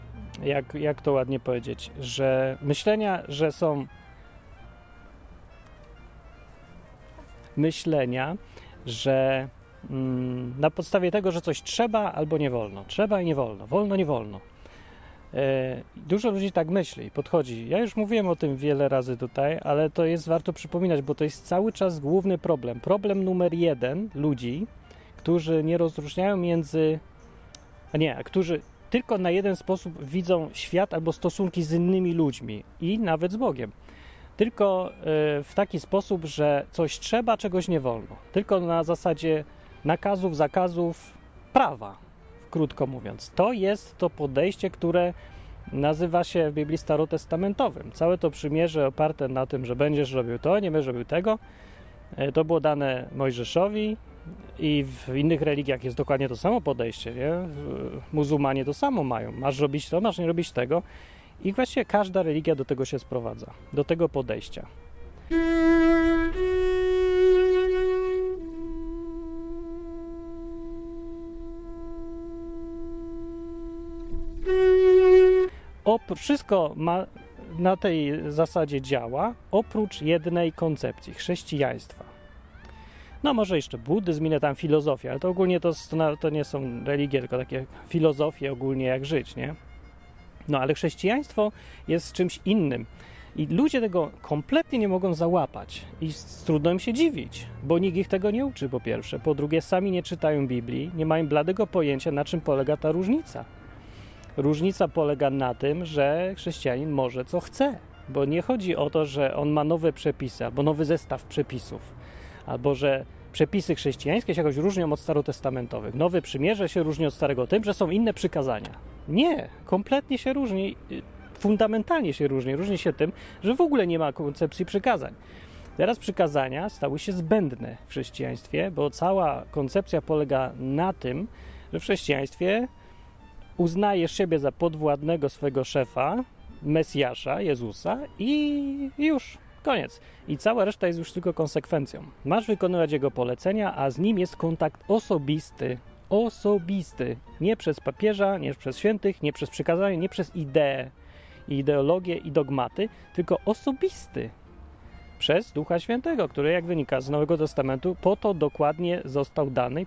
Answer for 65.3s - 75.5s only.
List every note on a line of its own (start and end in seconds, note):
65.30 66.32 E4
66.34 68.35 F#4
68.35 74.45 E4
74.45 75.47 F#4